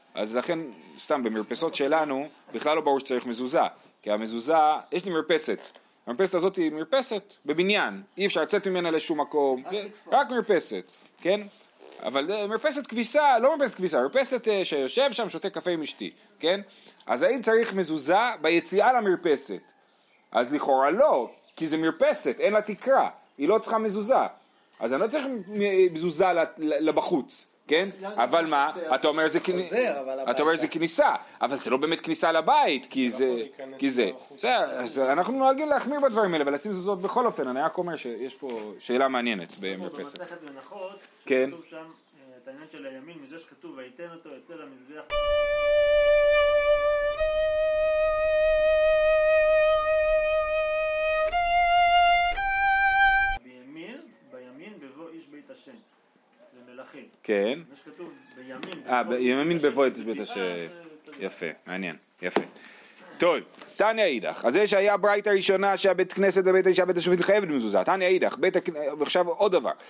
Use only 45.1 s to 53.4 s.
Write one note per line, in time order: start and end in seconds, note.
45.10 47.17 D5
47.17 51.31 D#5
51.31 52.34 F5
52.36 53.37 G5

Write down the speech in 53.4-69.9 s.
בימין, בימין בבוא איש בית השם. זה מלכים. כן, זה שכתוב בימין. אה, בימין בבוא את בית השם. יפה, מעניין, יפה. טוב, תניא אידך, אז זה שהיה ברייתא ראשונה שהבית כנסת ובית האישה בית השופטים חייבת במזוזה, תניא אידך. ועכשיו עוד דבר,